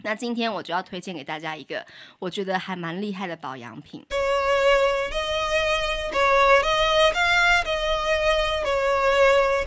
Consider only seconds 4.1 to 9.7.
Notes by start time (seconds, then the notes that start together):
4.10 C#5
5.11 D#5
6.12 C#5
6.63 D#5
7.14 F5
7.65 D#5
8.64 C#5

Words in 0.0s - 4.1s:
那今天我就要推荐给大家一个我觉得还蛮厉害的保养品。